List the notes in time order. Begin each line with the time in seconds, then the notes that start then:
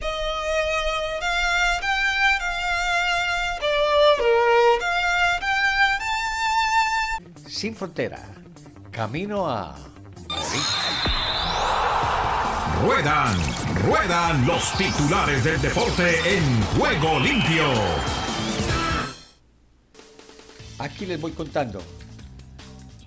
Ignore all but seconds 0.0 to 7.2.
0.01 D#5
1.20 F5
1.81 G5
2.39 F5
3.61 D5
4.19 A#4
4.80 F5
5.40 G5
5.99 A5